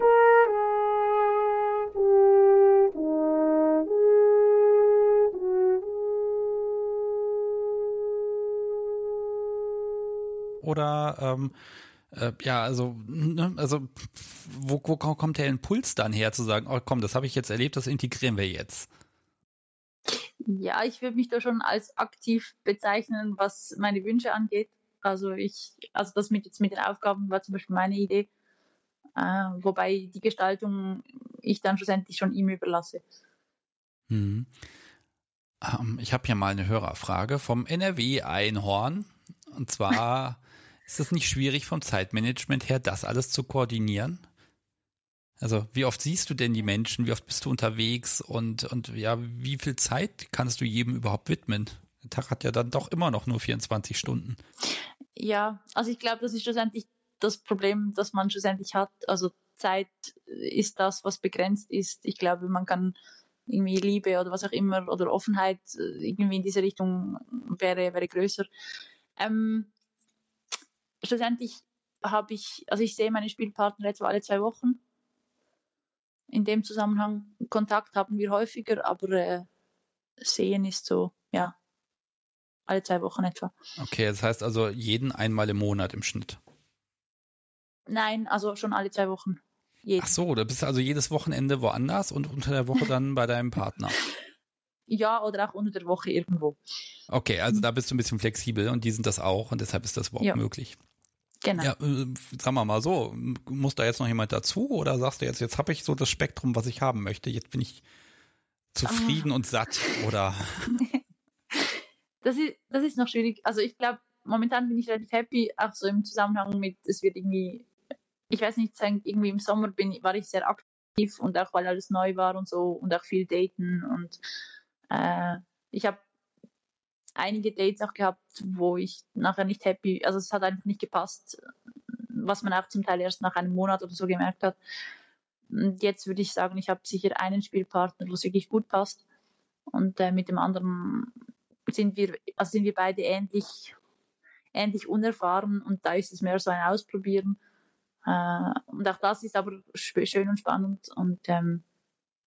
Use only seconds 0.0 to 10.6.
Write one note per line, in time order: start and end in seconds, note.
0.00 0.46 A#4
0.46 1.91 G#4
1.94 2.91 G4
2.94 3.86 D#4
3.86 5.31 G#4
5.33 5.81 F#4
5.81 10.61 G#4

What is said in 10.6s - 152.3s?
Oder ähm, äh, ja, also, ne, also wo, wo kommt der Impuls dann her zu sagen, oh komm, das habe ich jetzt erlebt, das integrieren wir jetzt? Ja, ich würde mich da schon als aktiv bezeichnen, was meine Wünsche angeht. Also ich, also das mit jetzt mit den Aufgaben war zum Beispiel meine Idee, äh, wobei die Gestaltung ich dann schlussendlich schon ihm überlasse. Hm. Ähm, ich habe hier mal eine Hörerfrage vom NRW Einhorn. Und zwar ist es nicht schwierig vom Zeitmanagement her, das alles zu koordinieren? Also wie oft siehst du denn die Menschen? Wie oft bist du unterwegs? Und, und ja, wie viel Zeit kannst du jedem überhaupt widmen? Der Tag hat ja dann doch immer noch nur 24 Stunden. Ja, also ich glaube, das ist schlussendlich das Problem, das man schlussendlich hat. Also Zeit ist das, was begrenzt ist. Ich glaube, man kann irgendwie Liebe oder was auch immer oder Offenheit äh, irgendwie in diese Richtung wäre, wäre größer. Ähm, schlussendlich habe ich, also ich sehe meine Spielpartner etwa alle zwei Wochen. In dem Zusammenhang Kontakt haben wir häufiger, aber äh, sehen ist so, ja, alle zwei Wochen etwa. Okay, das heißt also jeden einmal im Monat im Schnitt. Nein, also schon alle zwei Wochen. Jeden. Ach so, da bist du also jedes Wochenende woanders und unter der Woche dann bei deinem Partner. Ja, oder auch unter der Woche irgendwo. Okay, also da bist du ein bisschen flexibel und die sind das auch und deshalb ist das überhaupt ja. möglich. Genau. Ja, äh, sagen wir mal so, muss da jetzt noch jemand dazu oder sagst du jetzt, jetzt habe ich so das Spektrum, was ich haben möchte, jetzt bin ich zufrieden ah. und satt oder? das ist, das ist noch schwierig. Also ich glaube, momentan bin ich relativ happy, auch so im Zusammenhang mit, es wird irgendwie, ich weiß nicht, irgendwie im Sommer bin, war ich sehr aktiv und auch weil alles neu war und so und auch viel daten und äh, ich habe einige Dates auch gehabt, wo ich nachher nicht happy, also es hat einfach nicht gepasst, was man auch zum Teil erst nach einem Monat oder so gemerkt hat. Und jetzt würde ich sagen, ich habe sicher einen Spielpartner, wo es wirklich gut passt. Und äh, mit dem anderen sind wir, also sind wir beide ähnlich, ähnlich unerfahren und da ist es mehr so ein Ausprobieren. Äh, und auch das ist aber schön und spannend und ähm,